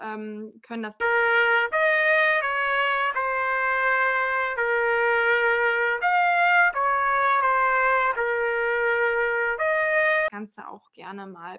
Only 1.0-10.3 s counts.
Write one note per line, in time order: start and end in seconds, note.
1.00 1.70 A#4
1.72 2.41 D#5
2.41 3.12 C#5
3.14 4.56 C5
4.56 5.99 A#4
6.01 6.72 F5
6.74 7.41 C#5
7.41 8.13 C5
8.16 9.58 A#4
9.58 10.28 D#5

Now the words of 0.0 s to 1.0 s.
ähm, können das